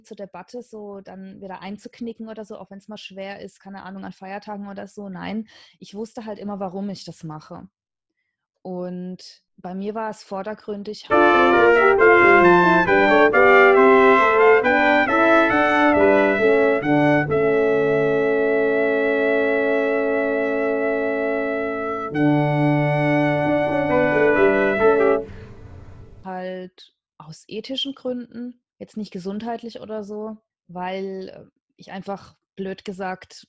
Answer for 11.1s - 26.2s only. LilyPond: <<
  \new Staff \with { instrumentName = "trumpet" } { \time 4/4 \tempo 4 = 136 d''4. e''8 f''4 a''4 | g''4 f''4 e''4. f''8 | g''4 e''4 fis''4 e''4~ | e''4 fis''4 e''2~ |
e''1~ | e''1~ | e''4 fis''2.~ | fis''2 e''2 | }
  \new Staff \with { instrumentName = "trumpet" } { \time 4/4 a'4 ais'4 c''2 | b'8 cis''8 d''4 c''2 | b'4 a'2 b'4 | a'1~ |
a'1~ | a'1~ | a'1~ | a'4 b'2 a'8 g'8 | }
  \new Staff \with { instrumentName = "horn" } { \time 4/4 f'4. g'8 f'4. e'8 | d'4 g'2 a'4 | d'4 e'4 d'2 | cis'4 d'4 cis'2~ |
cis'1~ | cis'1~ | cis'4 d'2.~ | d'2. cis'4 | }
  \new Staff \with { instrumentName = "tuba" } { \time 4/4 d'8 c'8 ais4 a8 g8 f4 | g8 a8 b4 c'4 a4 | b4 cis'4 d'4 g4 | a4 d4 a2~ |
a1~ | a1~ | a4 d2. | d'8 cis'8 b8 a8 g4 a4 | }
>>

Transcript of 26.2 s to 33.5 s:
halt aus ethischen Gründen, jetzt nicht gesundheitlich oder so, weil äh, ich einfach blöd gesagt,